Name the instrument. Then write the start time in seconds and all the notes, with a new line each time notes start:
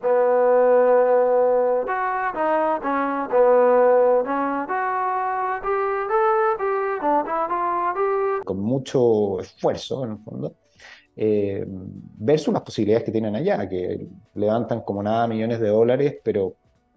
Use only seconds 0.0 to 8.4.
trombone
0.02 B3
1.87 F#4
2.34 D#4
2.83 C#4
3.31 B3
4.24 C#4
4.68 F#4
5.63 G4
6.09 A4
6.58 G4
7.01 D4
7.25 E4
7.49 F4
7.95 G4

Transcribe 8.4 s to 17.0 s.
con mucho esfuerzo en el fondo, eh, versus las posibilidades que tienen allá, que levantan como nada millones de dólares, pero